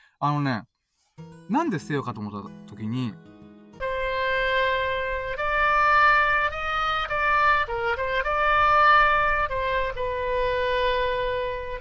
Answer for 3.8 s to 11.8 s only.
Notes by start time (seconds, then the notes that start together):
3.80 C5
5.37 D5
6.51 D#5
7.09 D5
7.68 A#4
7.97 C5
8.24 D5
9.49 C5
9.95 B4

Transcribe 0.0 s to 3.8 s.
あのね、なんで捨てようかと思った時に、